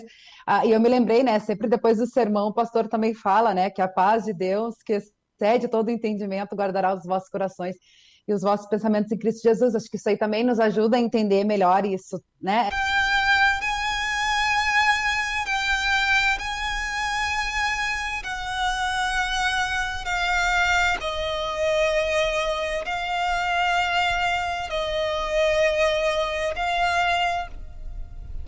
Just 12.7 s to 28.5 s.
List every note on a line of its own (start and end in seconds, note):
12.70 13.61 G5
13.61 15.45 G#5
15.45 16.38 G5
16.38 18.23 G#5
18.23 20.04 F#5
20.04 20.97 F5
21.00 22.85 D#5
22.85 24.70 F5
24.70 26.54 D#5
26.55 27.48 F5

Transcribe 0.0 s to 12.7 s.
Uh, e eu me lembrei, né, sempre depois do sermão, o pastor também fala, né, que a paz de Deus, que excede todo entendimento, guardará os vossos corações e os vossos pensamentos em Cristo Jesus. Acho que isso aí também nos ajuda a entender melhor isso, né?